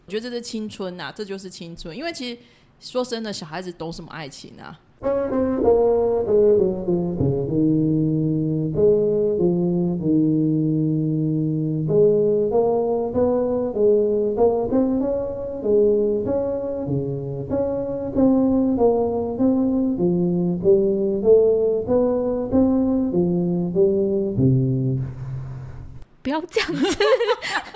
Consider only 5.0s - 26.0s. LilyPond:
\new Staff \with { instrumentName = "tuba" } { \time 4/4 \tempo 4 = 96 cis'8 c'8 ais4 gis8 fis8 f8 cis8 | dis2 gis4 f4 | dis2. gis4 | ais4 b4 gis4 ais8 c'8 |
cis'4 gis4 cis'4 cis4 | cis'4 c'4 ais4 c'4 | f4 g4 a4 b4 | c'4 f4 g4 c4 | }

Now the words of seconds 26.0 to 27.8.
不要这样子，